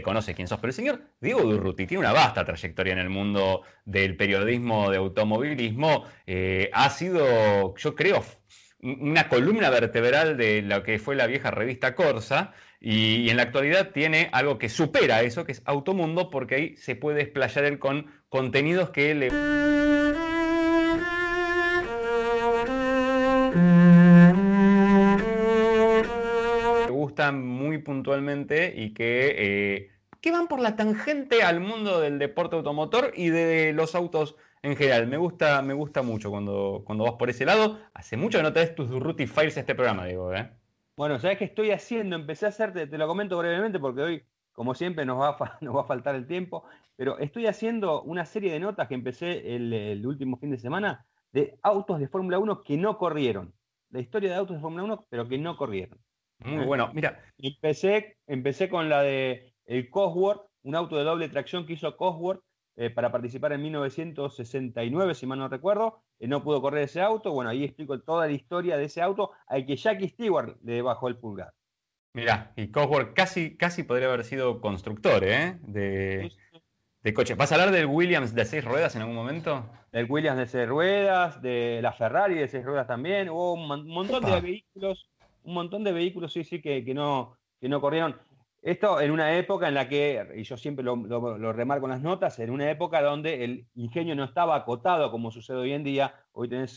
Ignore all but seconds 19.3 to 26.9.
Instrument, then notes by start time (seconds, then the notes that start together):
cello
19.30 D4
20.14 E4
20.98 F4
21.84 A#3
22.66 C4
23.54 F3
24.34 G3
25.20 A3
26.05 A#3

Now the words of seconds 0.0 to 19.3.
conoce quién sos, pero el señor Diego Durruti tiene una vasta trayectoria en el mundo del periodismo de automovilismo. Eh, ha sido, yo creo, una columna vertebral de lo que fue la vieja revista Corsa y, en la actualidad tiene algo que supera eso, que es Automundo, porque ahí se puede explayar él con contenidos que le